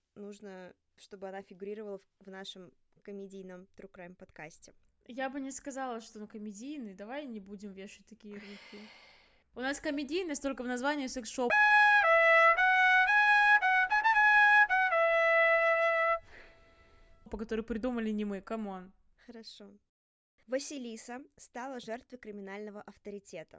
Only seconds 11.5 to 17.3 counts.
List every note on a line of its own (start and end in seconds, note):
11.50 12.03 G#5
12.03 12.55 E5
12.56 13.06 F#5
13.06 13.59 G#5
13.61 13.87 F#5
13.89 14.02 G#5
14.03 14.13 A5
14.13 14.66 G#5
14.68 14.90 F#5
14.90 16.22 E5